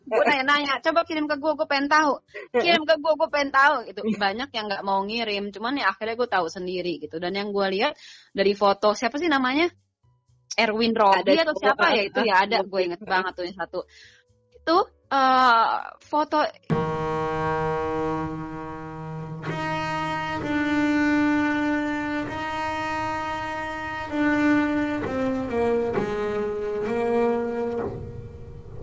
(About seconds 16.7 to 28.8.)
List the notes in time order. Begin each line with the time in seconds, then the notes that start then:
16.70 D#3
19.49 D#4
20.42 D4
22.28 D#4
24.10 D4
25.05 C4
25.49 A#3
25.96 G#3
26.87 A#3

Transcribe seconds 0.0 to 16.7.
gue nanya-nanya coba kirim ke gue gue pengen tahu. Kirim ke gue gue pengen tahu gitu. Banyak yang nggak mau ngirim cuman ya akhirnya gue tahu sendiri gitu. Dan yang gue lihat dari foto siapa sih namanya Erwin Robi atau siapa ya itu ya? Ada gue inget banget tuh yang satu. Itu eh foto